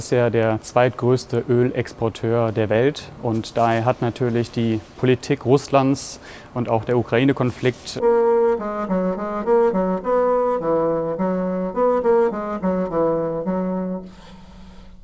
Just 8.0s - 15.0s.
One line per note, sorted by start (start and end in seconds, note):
8.00 8.57 A#3
8.58 8.87 G#3
8.88 9.16 F#3
9.16 9.44 G#3
9.44 9.72 A#3
9.72 10.01 F#3
10.03 10.60 B3
10.60 11.17 E3
11.17 11.73 F#3
11.73 12.02 B3
12.02 12.30 A#3
12.30 12.59 G#3
12.61 12.89 F#3
12.89 13.44 E3
13.44 14.01 F#3